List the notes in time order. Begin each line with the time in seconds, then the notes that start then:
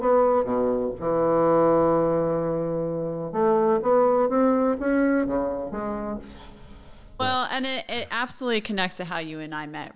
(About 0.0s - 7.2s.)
0.00 B3
0.44 B2
0.99 E3
3.32 A3
3.82 B3
4.29 C4
4.79 C#4
5.26 C#3
5.71 G#3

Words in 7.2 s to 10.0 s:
Well, and it, it absolutely connects to how you and I met,